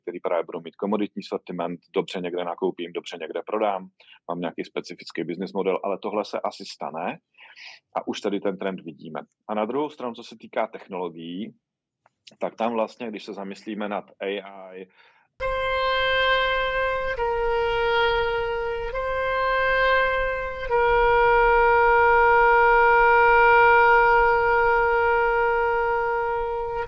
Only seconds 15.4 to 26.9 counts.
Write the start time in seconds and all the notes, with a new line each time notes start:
15.40 C5
17.17 A#4
18.93 C5
20.69 A#4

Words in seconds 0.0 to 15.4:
které právě budou mít komoditní sortiment, dobře někde nakoupím, dobře někde prodám, mám nějaký specifický business model, ale tohle se asi stane a už tady ten trend vidíme. A na druhou stranu, co se týká technologií, tak tam vlastně, když se zamyslíme nad AI,